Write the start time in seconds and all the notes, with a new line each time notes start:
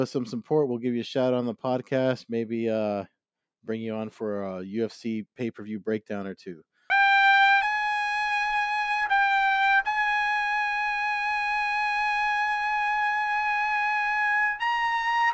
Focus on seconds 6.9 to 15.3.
6.90 G5
7.62 G#5
9.09 G5
9.84 G#5
14.59 A#5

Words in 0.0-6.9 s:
us some support, we'll give you a shout on the podcast. Maybe uh, bring you on for a UFC pay per view breakdown or two.